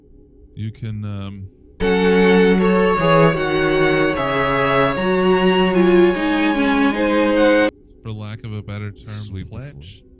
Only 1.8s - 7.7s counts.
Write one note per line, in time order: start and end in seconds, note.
1.80 2.96 F#3
1.80 2.58 C#4
1.80 2.57 A4
1.80 2.60 F#5
2.58 2.98 A4
2.58 6.92 C#5
2.58 3.36 C#5
2.98 3.35 E3
2.98 3.33 G#4
3.33 4.14 D#3
3.33 4.12 F#4
3.33 4.15 F#5
4.16 4.96 C#3
4.16 4.96 G#4
4.16 4.95 E5
4.96 6.14 F#3
4.96 5.74 F#4
4.96 5.74 A#5
5.74 6.13 F4
5.74 7.32 G#5
6.14 7.69 G#3
6.14 6.54 D#4
6.54 6.92 C#4
6.92 7.69 D#4
6.92 7.69 C5
7.36 7.69 F#5